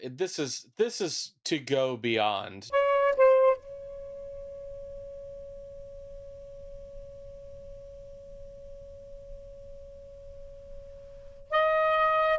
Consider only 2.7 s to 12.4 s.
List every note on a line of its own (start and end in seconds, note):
2.70 3.14 C#5
3.16 3.56 C5
3.56 11.50 C#5
11.50 12.38 D#5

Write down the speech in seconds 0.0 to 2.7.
this is this is to go beyond,